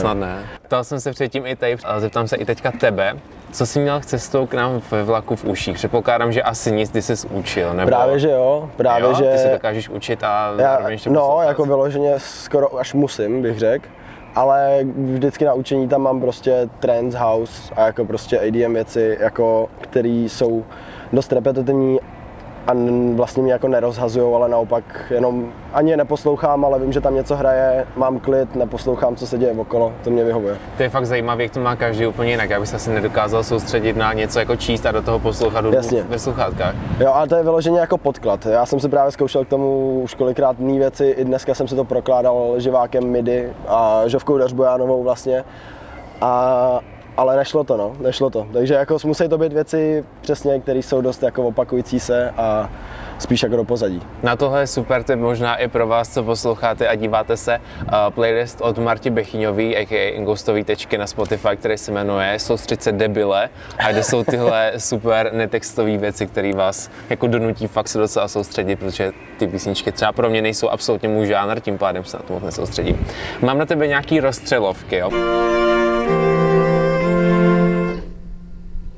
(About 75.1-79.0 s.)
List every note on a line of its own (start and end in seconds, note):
75.10 76.05 A#3
75.10 77.01 A#3
75.10 76.04 F4
75.10 76.07 D5
76.04 77.00 E3
76.04 76.99 G4
76.04 77.98 C5
77.00 77.95 F3
77.00 77.96 A3
77.00 77.97 F4